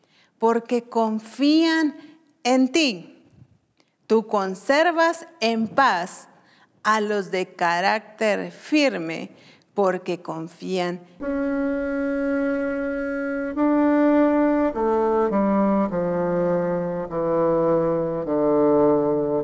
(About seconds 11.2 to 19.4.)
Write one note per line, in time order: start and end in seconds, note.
11.20 13.55 C#4
13.55 14.72 D4
14.73 15.30 A3
15.30 15.88 G3
15.90 17.07 F3
17.09 18.25 E3
18.25 19.42 D3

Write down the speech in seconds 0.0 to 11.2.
porque confían en ti. Tú conservas en paz a los de carácter firme, porque confían